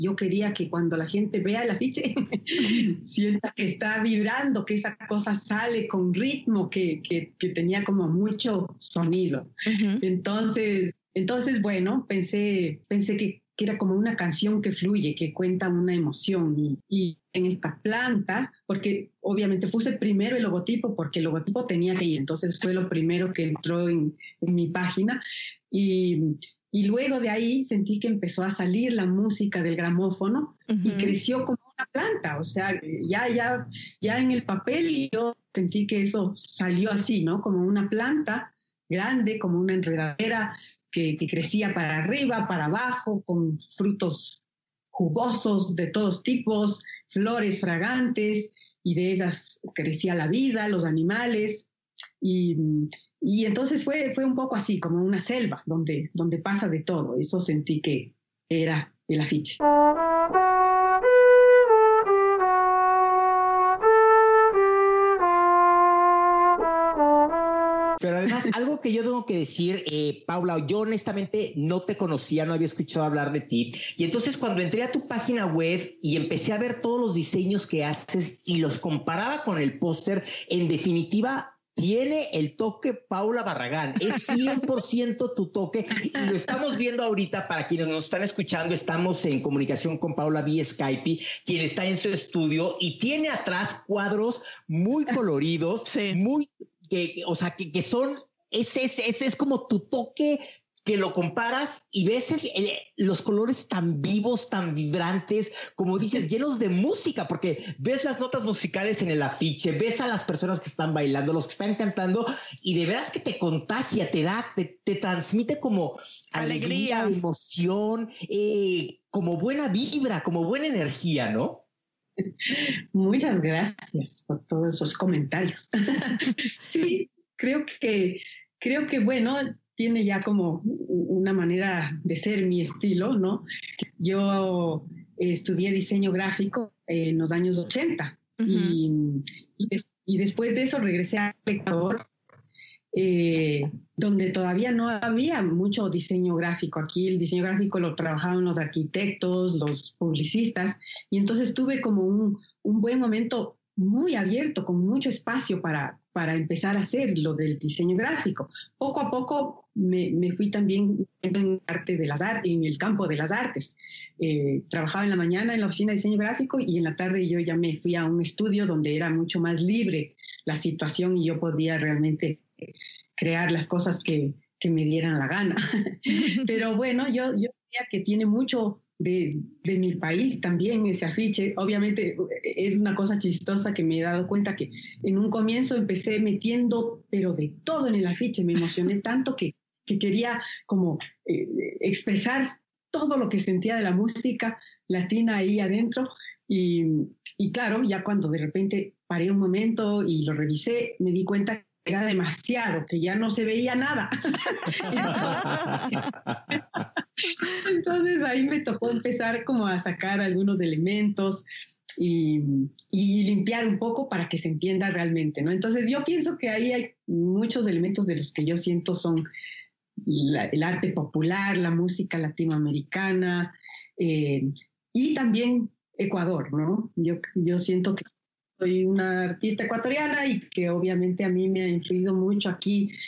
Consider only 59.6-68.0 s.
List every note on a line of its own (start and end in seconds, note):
59.60 59.95 D4
59.95 60.30 E4
60.33 61.02 F#4
61.02 61.67 B4
61.67 62.02 A4
62.05 62.39 G4
62.39 63.79 F#4
63.81 64.51 A4
64.52 65.19 G4
65.19 66.59 F4
66.60 66.95 E4
66.95 67.28 D4
67.28 67.98 E4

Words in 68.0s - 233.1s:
Pero además, algo que yo tengo que decir, eh, Paula, yo honestamente no te conocía, no había escuchado hablar de ti. Y entonces cuando entré a tu página web y empecé a ver todos los diseños que haces y los comparaba con el póster, en definitiva, tiene el toque Paula Barragán, es 100% tu toque y lo estamos viendo ahorita. Para quienes nos están escuchando, estamos en comunicación con Paula vía Skype, quien está en su estudio y tiene atrás cuadros muy coloridos, muy que, o sea, que, son, ese, ese, es como tu toque que lo comparas y ves los colores tan vivos, tan vibrantes, como dices, llenos de música, porque ves las notas musicales en el afiche, ves a las personas que están bailando, los que están cantando, y de veras que te contagia, te da, te, transmite como alegría, emoción, eh, como buena vibra, como buena energía, ¿no? Muchas gracias por todos esos comentarios. sí, creo que, creo que, bueno, tiene ya como una manera de ser mi estilo, ¿no? Yo estudié diseño gráfico en los años 80 y, y, después de eso regresé a Ecuador eh, donde todavía no había mucho diseño gráfico. Aquí el diseño gráfico lo trabajaban los arquitectos, los publicistas, y entonces tuve como un, un buen momento muy abierto, con mucho espacio para, para empezar a hacer lo del diseño gráfico. Poco a poco me, me fui también en arte de las artes, en el campo de las artes. Eh, trabajaba en la mañana en la oficina de diseño gráfico y en la tarde yo ya me fui a un estudio donde era mucho más libre la situación y yo podía realmente crear las cosas que, que me dieran la gana. Pero bueno, yo, yo diría que tiene mucho de, de, mi país también ese afiche. Obviamente es una cosa chistosa que me he dado cuenta que en un comienzo empecé metiendo, pero de todo en el afiche. Me emocioné tanto que, que quería como eh, expresar todo lo que sentía de la música latina ahí adentro. Y, y claro, ya cuando de repente paré un momento y lo revisé, me di cuenta era demasiado, que ya no se veía nada. Entonces ahí me tocó empezar como a sacar algunos elementos y, limpiar un poco para que se entienda realmente, ¿no? Entonces yo pienso que ahí hay muchos elementos de los que yo siento son el arte popular, la música latinoamericana eh, y también Ecuador, ¿no? Yo, yo siento que soy una artista ecuatoriana y que obviamente a mí me ha influido mucho aquí